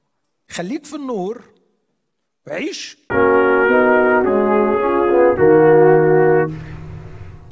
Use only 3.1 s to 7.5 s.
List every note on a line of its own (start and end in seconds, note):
3.10 3.68 A#3
3.10 3.67 C#4
3.10 4.80 F#4
3.10 4.23 A#4
3.68 4.23 B3
3.68 4.24 D#4
4.23 4.79 G#3
4.23 5.36 C#4
4.23 5.37 G#4
4.79 5.07 C#4
4.79 5.36 F4
5.09 5.35 B3
5.35 6.51 D#3
5.35 6.48 A#3
5.35 6.49 F#4
5.35 6.50 F#4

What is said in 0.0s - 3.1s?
خليك في النور عيش